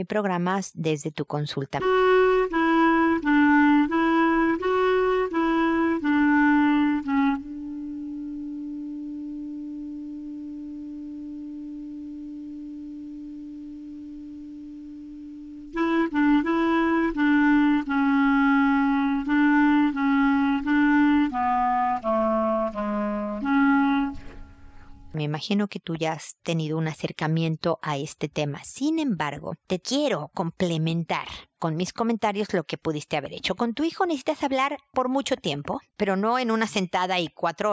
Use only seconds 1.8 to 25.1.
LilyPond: \new Staff \with { instrumentName = "clarinet" } { \time 4/4 \tempo 4 = 86 fis'4 e'4 d'4 e'4 | fis'4 e'4 d'4. cis'8 | d'1~ | d'1~ |
d'1 | e'8 d'8 e'4 d'4 cis'4~ | cis'4 d'4 cis'4 d'4 | b4 a4 gis4 cis'4 | }